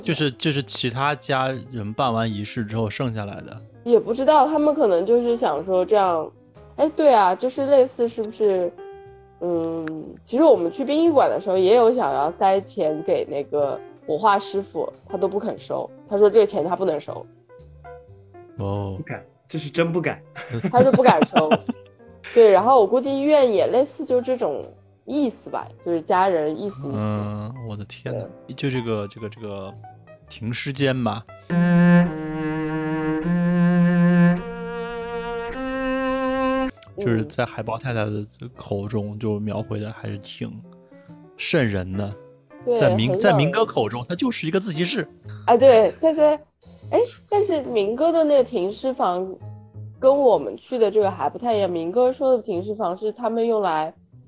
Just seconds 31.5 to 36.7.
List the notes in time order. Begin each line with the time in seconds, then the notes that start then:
31.50 F3
32.06 D#3
33.24 F3
34.37 A#3
35.53 C4